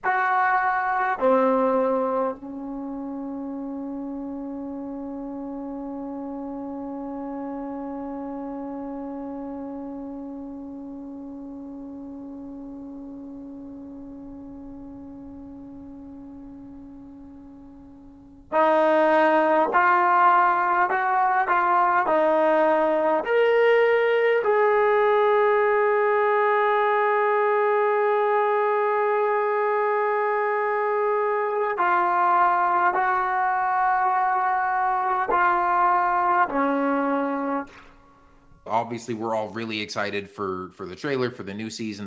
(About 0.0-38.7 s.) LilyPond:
\new Staff \with { instrumentName = "trombone" } { \time 4/4 \tempo 4 = 51 fis'4 c'4 cis'2~ | cis'1~ | cis'1~ | cis'2.~ cis'8. dis'16~ |
dis'8. f'4 fis'8 f'8 dis'4 ais'16~ | ais'8. gis'2.~ gis'16~ | gis'2. f'4 | fis'2 f'4 cis'4 | }